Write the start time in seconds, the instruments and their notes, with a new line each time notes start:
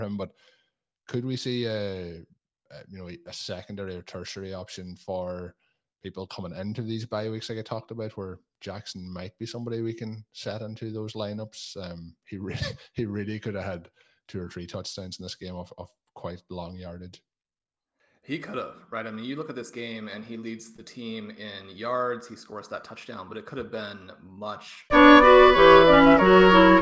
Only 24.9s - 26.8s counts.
24.90 bassoon B3, clarinet D4, oboe C#5, flute D5
25.22 clarinet F#4, oboe B4
25.52 bassoon E3, clarinet G4, flute C#5
25.86 clarinet C#4, flute D5
26.04 flute E5
26.17 bassoon F#3, clarinet F#4, oboe A#4, flute C#5
26.51 clarinet E4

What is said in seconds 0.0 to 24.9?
him. But could we see a, a you know, a secondary or tertiary option for people coming into these bye weeks, like I talked about, where Jackson might be somebody we can set into those lineups. Um, he really, he really could have had two or three touchdowns in this game of, of quite long yardage. He could have, right? I mean, you look at this game and he leads the team in yards. He scores that touchdown, but it could have been much,